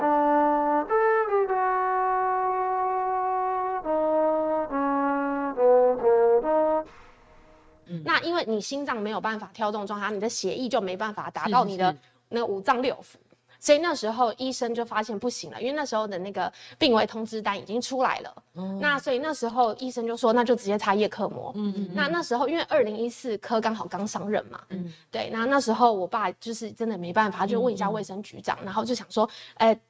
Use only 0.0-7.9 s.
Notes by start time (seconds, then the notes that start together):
0.00 D4
0.89 A4
1.28 G4
1.48 F#4
3.83 D#4
4.69 C#4
5.55 B3
6.01 A#3
6.41 D#4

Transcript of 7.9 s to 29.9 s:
那因为你心脏没有办法跳动状态，你的血液就没办法达到你的那个五脏六腑。所以那时候医生就发现不行了，因为那时候的那个病危通知单已经出来了。那所以那时候医生就说，那就直接插叶克膜。嗯嗯。那那时候因为二零一四科刚好刚上任嘛。嗯。对，那那时候我爸就是真的没办法，就问一下卫生局长，然后就想说，哎。